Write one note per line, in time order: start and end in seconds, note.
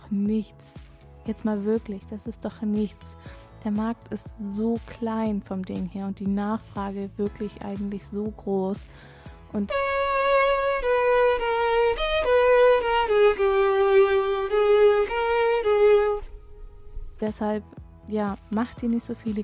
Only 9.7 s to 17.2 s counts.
9.70 10.82 C#5
10.82 11.39 B4
11.39 11.95 A#4
11.97 12.24 D#5
12.24 12.81 B4
12.81 13.08 A#4
13.08 13.36 G#4
13.37 14.50 G4
14.50 15.06 G#4
15.09 15.63 A#4
15.63 16.19 G#4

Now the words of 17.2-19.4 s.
deshalb, ja, mach dir nicht so viele